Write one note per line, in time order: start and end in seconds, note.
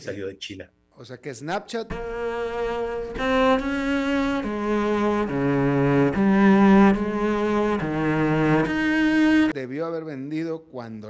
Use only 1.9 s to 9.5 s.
1.90 3.15 A#3
3.18 3.59 C4
3.59 4.43 C#4
4.43 5.28 G#3
5.28 6.13 C#3
6.15 6.95 G3
6.95 7.79 G#3
7.80 8.65 D#3
8.66 9.50 D#4